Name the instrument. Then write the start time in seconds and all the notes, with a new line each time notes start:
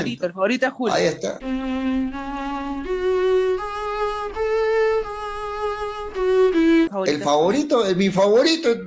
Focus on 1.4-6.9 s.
viola
1.41 C4
2.12 C#4
2.84 F#4
3.58 G#4
4.35 A4
5.03 G#4
6.15 F#4
6.53 E4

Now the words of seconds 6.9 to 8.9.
Favorito El favorito, el- mi favorito,